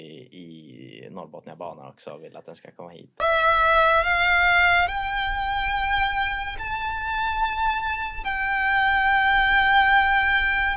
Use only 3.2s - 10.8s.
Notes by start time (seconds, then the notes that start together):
3.20 E5
4.03 F5
4.87 G5
6.58 A5
8.24 G5